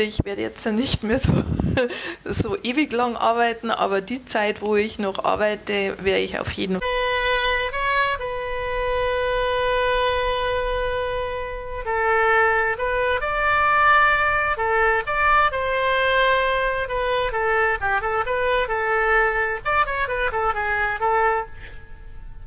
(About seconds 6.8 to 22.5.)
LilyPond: \new Staff \with { instrumentName = "oboe" } { \time 4/4 \tempo 4 = 131 b'2 cis''4 b'4~ | b'1~ | b'2. a'4~ | a'4 b'4 d''2~ |
d''4 a'4 d''4 c''4~ | c''2 b'4 a'4 | g'8 a'8 b'4 a'2 | d''8 cis''8 b'8 a'8 gis'4 a'4 | }